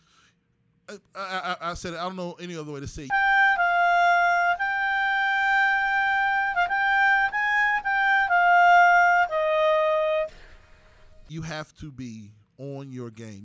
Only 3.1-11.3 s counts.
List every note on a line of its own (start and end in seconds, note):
3.10 3.57 G5
3.57 4.56 F5
4.58 6.55 G5
6.55 6.67 F5
6.68 7.30 G5
7.30 7.80 G#5
7.84 8.28 G5
8.28 9.28 F5
9.28 10.27 D#5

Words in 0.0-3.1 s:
I, I, I- said it, I don't know any other way to say it.